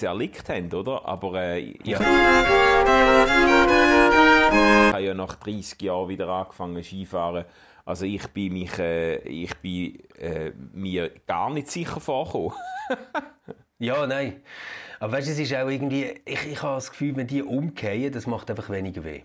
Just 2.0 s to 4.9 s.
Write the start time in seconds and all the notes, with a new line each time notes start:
2.00 C#4 F4 G#4 F5
2.24 C4
2.43 A#3 G4 C#5
2.84 C4 C5 E5
3.05 A#4
3.26 C#4 F4 G#4 F5
3.46 A#4 G5
3.66 D4 B4 G#5
3.90 A#4
4.10 D#4 G5
4.50 G#3 C5 G#5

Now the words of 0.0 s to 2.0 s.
erlickt haben, oder? Aber äh, ich Ja.